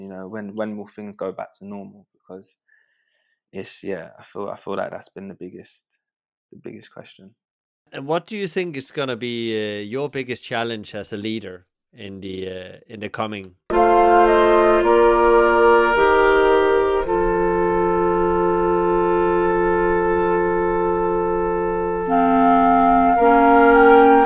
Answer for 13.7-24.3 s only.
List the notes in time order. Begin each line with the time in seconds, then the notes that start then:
13.70 A3 F4 C5 F5
14.26 D#5
14.82 A#3 A#4 D5
15.93 D#3 G4 C5
17.04 F3 F4 A4
22.06 C4 F5
23.15 A#3 C#4 A#4
23.73 G5